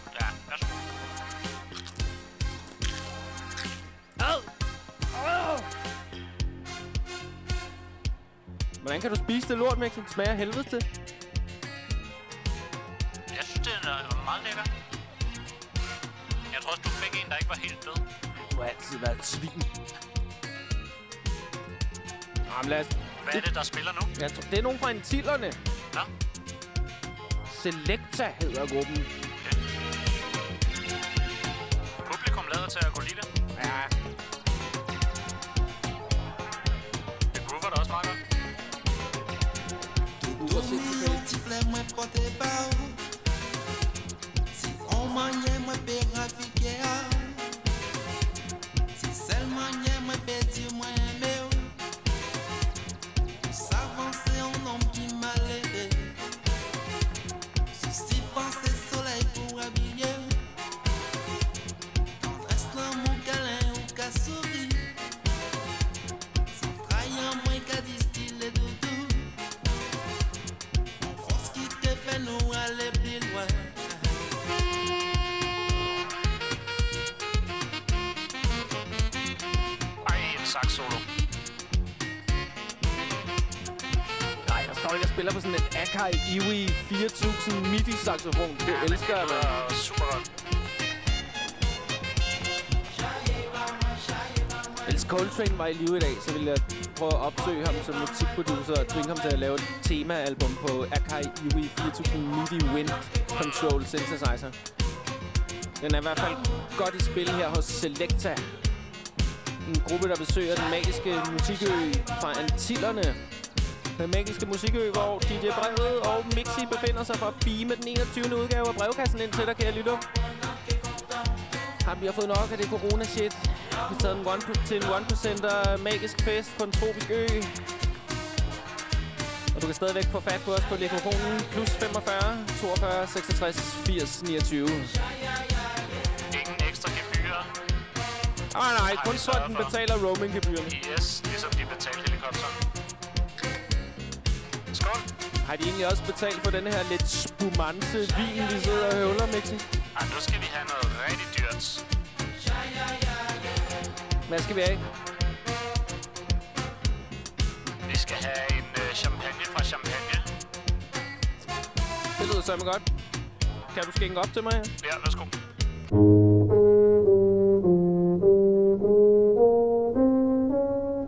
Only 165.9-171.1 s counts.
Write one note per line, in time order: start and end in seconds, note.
165.90 166.48 G#2
166.49 167.04 G#3
167.04 167.62 G3
167.62 168.20 F3
168.20 168.78 G3
168.82 169.36 G#3
169.36 169.94 A#3
169.94 170.49 C4
170.49 171.07 C#4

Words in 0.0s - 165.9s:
Ja, værsgo. Hvordan kan du spise det lort, Mix? Det smager helvede til. Jeg synes, det er meget lækker. Jeg tror også, du fik en, der ikke var helt død. Du har altid været et svin. Jamen, lad os... Hvad er det, der spiller nu? Jeg tror, det er nogen fra Antillerne. Nå, Selecta hedder gruppen. publikum lader til at kunne lide det. Ja. Det groover da også meget godt. Dormi un tifle mwen pote ba ou Si on manye mwen pe rafike a Si sel manye mwen pe di mwen spiller på sådan en Akai Iwi 4000 MIDI-saxofon. Det Ja, elsker jeg, mand. super godt. Hvis Coltrane var i live i dag, så ville jeg prøve at opsøge ham som musikproducer og tvinge ham til at lave et temaalbum på Akai Iwi 4000 MIDI Wind Control Synthesizer. Den er i hvert fald godt i spil her hos Selecta. En gruppe, der besøger den magiske musikø fra Antillerne. Den magiske musikø, hvor DJ Brevet og Mixi befinder sig for at beame den 21. udgave af brevkassen ind til dig, kære lytter. Har vi har fået nok af det corona-shit. Vi har taget en one til en 1%er magisk fest på en tropisk ø. Og du kan stadigvæk få fat på os på mikrofonen. Plus 45 42 66 80 29. Ingen ekstra gebyrer. Ah, nej, kun for. betaler roaming-gebyrerne. Yes, ligesom de helikopteren. Skål. Har de egentlig også betalt for den her lidt spumante vin, vi sidder og høvler, Mixi? Ej, nu skal vi have noget rigtig dyrt. Hvad skal vi have? Vi skal have en øh, champagne fra Champagne. Det lyder sammen godt. Kan du skænke op til mig? Ja, værsgo.